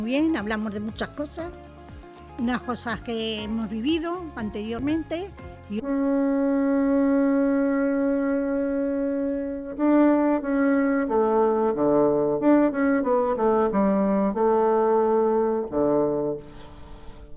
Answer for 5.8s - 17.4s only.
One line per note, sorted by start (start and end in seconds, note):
5.80 9.76 C#4
9.77 10.41 D4
10.41 11.07 C#4
11.08 11.74 A3
11.74 12.40 D3
12.40 12.71 D4
12.71 13.03 C#4
13.03 13.36 B3
13.36 13.69 A3
13.72 14.34 G3
14.34 15.65 A3
15.70 16.36 D3